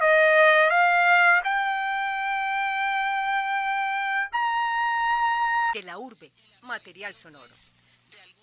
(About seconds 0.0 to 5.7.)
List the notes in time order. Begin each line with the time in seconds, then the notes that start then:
0.00 D#5
0.69 F5
1.44 G5
4.32 A#5